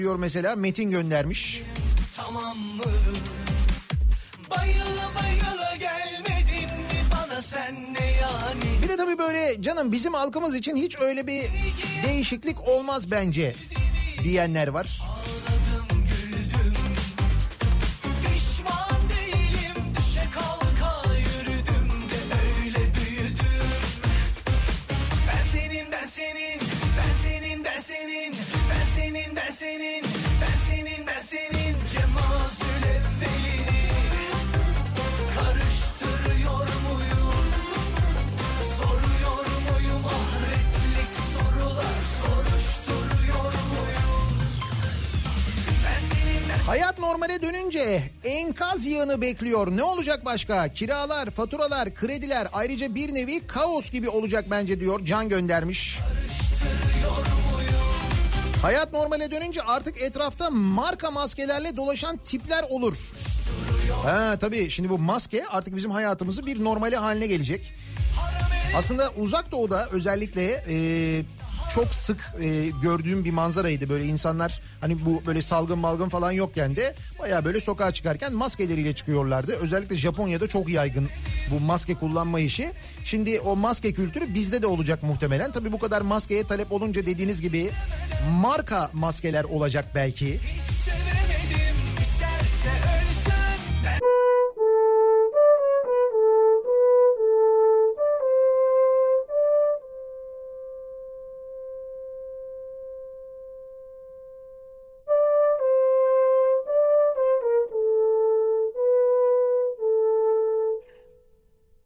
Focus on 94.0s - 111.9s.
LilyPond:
\new Staff \with { instrumentName = "horn" } { \time 4/4 \tempo 4 = 114 b'4 a'4. d''8 cis''8 b'8 | a'4 b'4 a'4. d''8 | c''2 d''4 c''4~ | c''1~ |
c''1~ | c''4 d''4 c''2 | d''4 c''8 ais'8 a'2 | b'2 a'2 | }